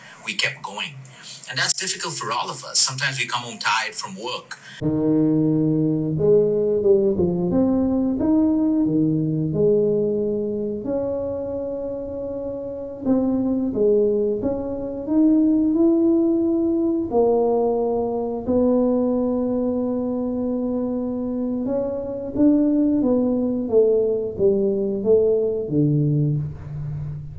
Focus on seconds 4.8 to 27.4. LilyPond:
\new Staff \with { instrumentName = "tuba" } { \time 4/4 \tempo 4 = 89 dis2 gis4 g8 f8 | c'4 dis'4 dis4 gis4~ | gis4 cis'2.~ | cis'16 c'4 gis4 cis'4 dis'8.~ |
dis'16 e'2 ais4.~ ais16~ | ais16 b2.~ b8.~ | b4 cis'4 d'4 b4 | a4 g4 a4 d4 | }